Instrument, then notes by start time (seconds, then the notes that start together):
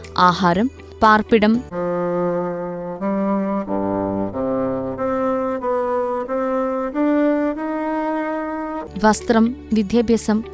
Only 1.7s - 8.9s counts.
bassoon
1.71 F3
2.99 G3
3.66 G2
4.32 C3
4.96 C4
5.60 B3
6.27 C4
6.92 D4
7.55 D#4